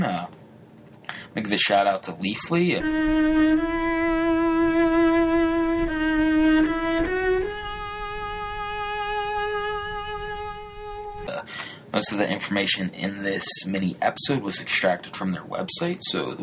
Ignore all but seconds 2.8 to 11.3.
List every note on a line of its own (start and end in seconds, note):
2.80 3.57 D#4
3.57 5.87 E4
5.87 6.64 D#4
6.66 7.04 E4
7.06 7.42 F#4
7.42 11.27 G#4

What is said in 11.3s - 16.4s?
Uh, Most of the information in this mini episode was extracted from their website, so the